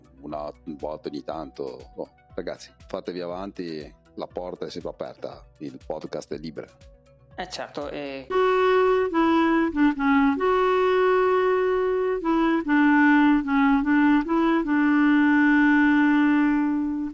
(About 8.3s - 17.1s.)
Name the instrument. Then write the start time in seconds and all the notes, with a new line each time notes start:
clarinet
8.30 F#4
9.10 E4
9.72 D4
9.96 C#4
10.36 F#4
12.21 E4
12.65 D4
13.43 C#4
13.82 D4
14.24 E4
14.64 D4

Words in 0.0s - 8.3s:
una volta ogni tanto. Oh, ragazzi, fatevi avanti, la porta è sempre aperta, il podcast è libero. Eh certo, e